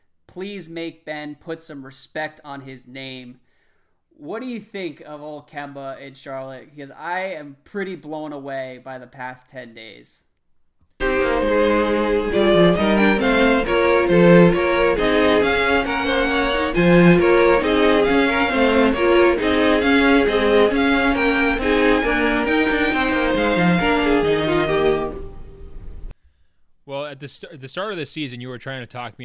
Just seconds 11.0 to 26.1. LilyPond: <<
  \new Staff \with { instrumentName = "violin" } { \time 4/4 \tempo 4 = 136 c''2. d''4 | dis''8 g''8 f''4 cis''4 c''4 | cis''4 dis''4 f''4 fis''4~ | fis''4 gis''4 cis''4 dis''4 |
f''2 cis''4 dis''4 | f''4 dis''4 f''4 g''4 | gis''2 g''2 | f''2 dis''2 | }
  \new Staff \with { instrumentName = "violin" } { \time 4/4 g'4 gis'2. | ais'4 c''4 ais'4 a'4 | ais'4 gis'2 ais'8 c''8 | cis''4 c''4 ais'4 gis'4~ |
gis'8 ais'8 c''4 ais'4 gis'4~ | gis'2. ais'4 | gis'4 ais'2 c''4~ | c''4 ais'8 gis'4 f'8 g'4 | }
  \new Staff \with { instrumentName = "viola" } { \time 4/4 dis'2. f'4 | dis'8 d'8 c'4 f'2~ | f'4 dis'4 cis'2~ | cis'8 dis'8 f'2 dis'4 |
cis'4 c'4 f'4 dis'4 | cis'4 gis4 cis'2 | dis'4 ais4 dis'2~ | dis'4 d'4 dis'4 ais4 | }
  \new Staff \with { instrumentName = "cello" } { \time 4/4 c'8 ais8 gis2 g8 f8 | g4 a4 ais4 f4 | ais4 c'4 cis'4 ais4~ | ais4 f4 ais4 c'4 |
cis'4 a4 ais4 c'4 | cis'4 c'4 cis'4 ais4 | c'4 d'4 dis'8 d'8 c'8 ais8 | gis8 f8 ais4 dis2 | }
>>